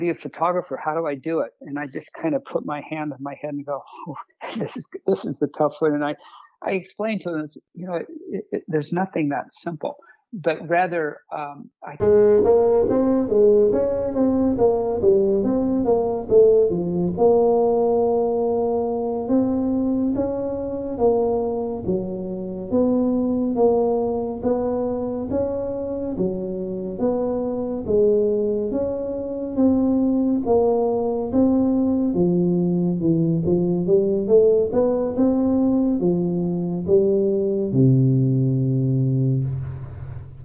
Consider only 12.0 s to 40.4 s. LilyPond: \new Staff \with { instrumentName = "tuba" } { \time 4/4 \tempo 4 = 70 gis8 ais8 c'8 gis8 cis'8 c'8 ais8 g8 | c'8 ais8 a8 f8 ais2~ | ais8 c'4 cis'4 ais4 fis8~ | fis8 b4 ais4 b4 cis'8~ |
cis'8 fis4 b4 gis4 cis'8~ | cis'8 c'4 ais4 c'4 f8~ | f8 e8 f8 g8 a8 b8 c'4 | f4 g4 c2 | }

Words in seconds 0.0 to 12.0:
be a photographer. How do I do it? And I just kind of put my hand on my head and go, oh, this is this is the tough one. And I I explained to them, you know, it, it, there's nothing that simple, but rather um, I